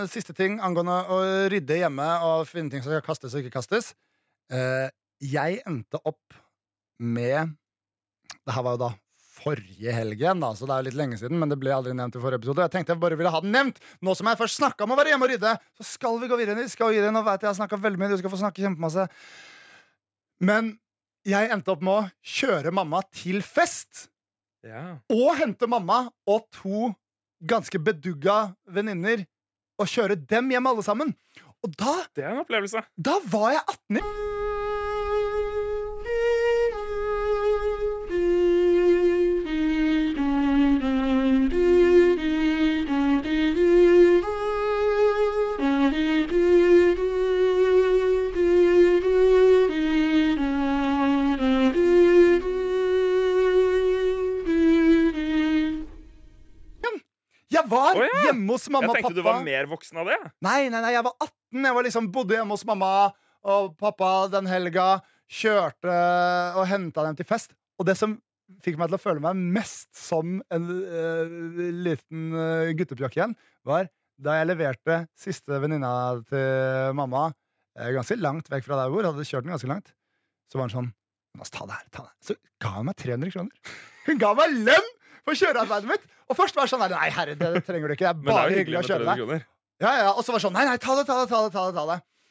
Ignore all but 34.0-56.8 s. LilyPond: \new Staff \with { instrumentName = "viola" } { \time 4/4 \tempo 4 = 88 gis'2. ais'4 | gis'2 f'2 | dis'4 cis'4 c'4 f'4 | dis'4 cis'8 dis'8 f'4 gis'4~ |
gis'4 cis'8 dis'8 f'4 fis'4~ | fis'4 f'4 fis'4 dis'4 | cis'4. c'8 f'4 fis'4~ | fis'2 e'4 dis'4 | }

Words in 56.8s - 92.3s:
igjen! Jeg var oh, ja. hjemme hos mamma og pappa. Jeg tenkte du var mer voksen av det. Nei, nei, nei, jeg var 18. Jeg var liksom, bodde hjemme hos mamma og pappa den helga. Kjørte og henta dem til fest. Og det som fikk meg til å føle meg mest som en uh, liten uh, guttepjokk igjen, var da jeg leverte siste venninna til mamma uh, ganske langt vekk fra der hvor. Hadde kjørt den ganske langt. Så var hun sånn La ta det her. ta det. Så ga hun meg 300 kroner. Hun ga meg lønn for kjørearbeidet mitt! Og først var det sånn Nei, herre, det trenger du ikke. Det er bare det er hyggelig, hyggelig å kjøre deg. kroner. Ja, ja, Og så var det sånn Nei, nei, ta det, ta det, ta det. ta det, ta det.